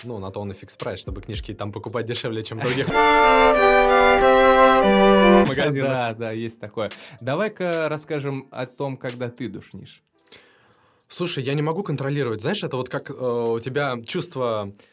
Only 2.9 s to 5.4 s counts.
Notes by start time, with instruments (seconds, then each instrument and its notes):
2.90 cello D4, saxophone A4, flute D5, violin F5
3.23 cello C4
3.54 cello B3, saxophone G4, violin G5
3.89 violin F5
4.20 cello C4, flute C5, violin E5
4.80 cello G3, flute B4, violin D5
5.19 saxophone F4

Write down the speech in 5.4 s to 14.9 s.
магазинах. Да, да, есть такое. Давай-ка расскажем о том, когда ты душнишь. Слушай, я не могу контролировать. Знаешь, это вот как э, у тебя чувство,